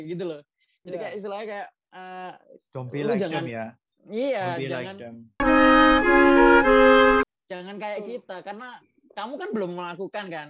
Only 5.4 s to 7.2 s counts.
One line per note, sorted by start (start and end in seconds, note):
5.40 6.02 C4
5.40 6.01 D#4
5.40 7.22 G#5
5.46 6.01 D#5
6.01 6.62 C#4
6.01 6.62 F4
6.01 6.31 G#4
6.35 6.63 A#4
6.62 7.23 C4
6.62 7.23 G#4
6.62 7.23 C5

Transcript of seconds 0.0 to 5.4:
gitu loh. Jadi Iya. kayak istilahnya kayak eh, Don't be like jangan- them ya. iya Don't be jangan like them.